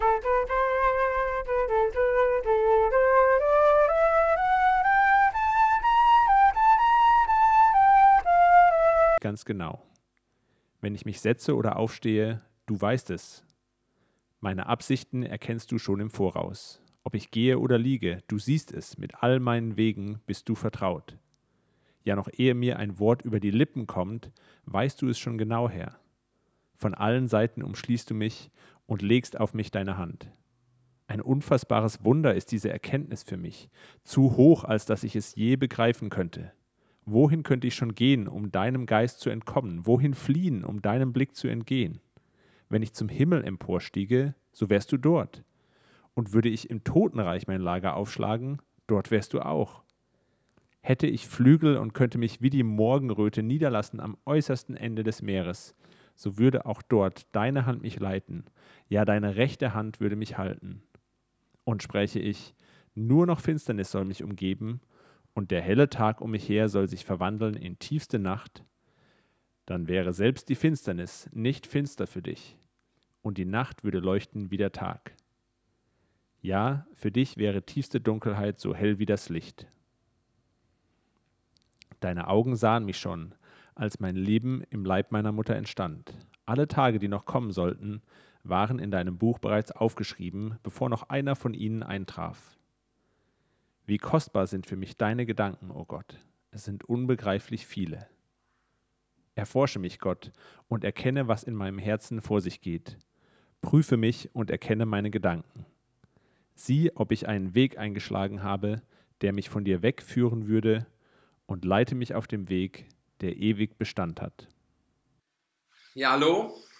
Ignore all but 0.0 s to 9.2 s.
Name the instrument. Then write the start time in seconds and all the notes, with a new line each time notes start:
flute
0.00 A4
0.23 B4
0.48 C5
1.46 B4
1.67 A4
1.94 B4
2.44 A4
2.91 C5
3.39 D5
3.88 E5
4.35 F#5
4.83 G5
5.33 A5
5.82 A#5
6.27 G5
6.54 A5
6.77 A#5
7.26 A5
7.73 G5
8.24 F5
8.71 E5